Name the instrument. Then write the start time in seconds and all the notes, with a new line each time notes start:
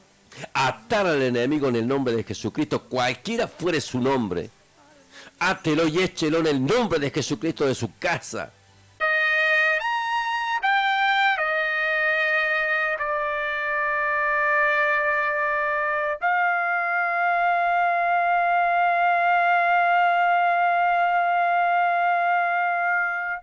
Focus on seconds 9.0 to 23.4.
trumpet
9.00 D#5
9.79 A#5
10.62 G5
11.37 D#5
12.99 D5
16.21 F5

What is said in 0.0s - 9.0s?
atar al enemigo en el nombre de Jesucristo, cualquiera fuere su nombre. Átelo y échelo en el nombre de Jesucristo de su casa